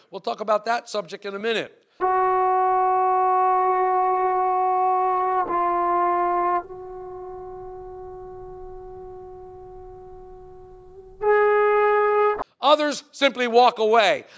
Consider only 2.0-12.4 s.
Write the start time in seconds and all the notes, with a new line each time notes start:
2.00 F#4
5.48 F4
6.63 F#4
11.21 G#4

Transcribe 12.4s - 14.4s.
Others simply walk away.